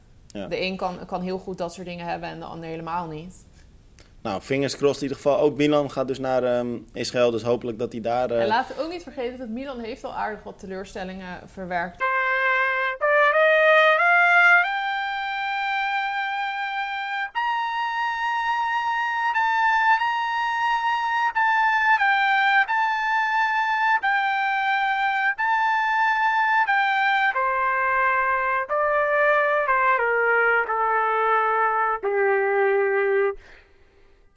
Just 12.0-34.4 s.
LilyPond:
\new Staff \with { instrumentName = "trumpet" } { \time 4/4 \tempo 4 = 90 c''4. d''8 dis''4 f''4 | g''1 | ais''2. a''4 | ais''2 a''4 g''4 |
a''2 g''2 | a''2 g''4 c''4~ | c''4 d''4. c''8 ais'4 | a'2 g'2 | }